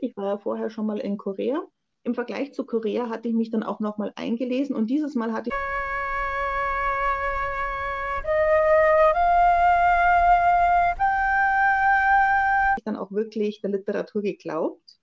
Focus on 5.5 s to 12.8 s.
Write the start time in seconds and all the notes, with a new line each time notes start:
5.50 C#5
8.23 D#5
9.13 F5
10.98 G5